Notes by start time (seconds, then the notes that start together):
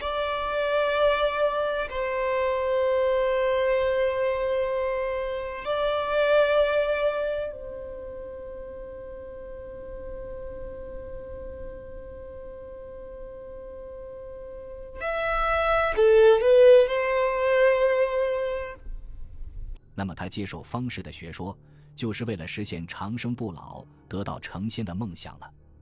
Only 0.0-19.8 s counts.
0.00 D5
1.90 C5
5.64 D5
7.51 C5
15.00 E5
15.96 A4
16.41 B4
16.87 C5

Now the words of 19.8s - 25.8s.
那么他接受方士的学说。就是为了实现长生不老、得到成仙的梦想了。